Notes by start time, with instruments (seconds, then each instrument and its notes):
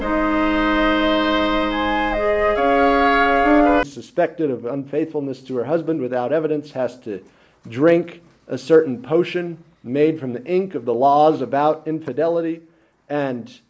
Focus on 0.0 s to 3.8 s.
0.00 bassoon G#3, clarinet D#4, oboe C5, flute D#5
1.71 flute G#5
2.13 clarinet G#4, flute D#5
2.55 bassoon C#4, oboe C#5, flute F5
3.43 bassoon D4
3.64 oboe B4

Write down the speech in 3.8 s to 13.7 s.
suspected of unfaithfulness to her husband without evidence has to drink a certain potion made from the ink of the laws about infidelity. And